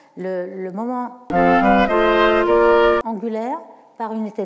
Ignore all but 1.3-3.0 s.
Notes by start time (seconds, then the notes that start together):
1.30 F3 C4 A4 F5
1.60 G3 B4
1.86 A3 F4 C5 D#5
2.46 A#3 A#4 D5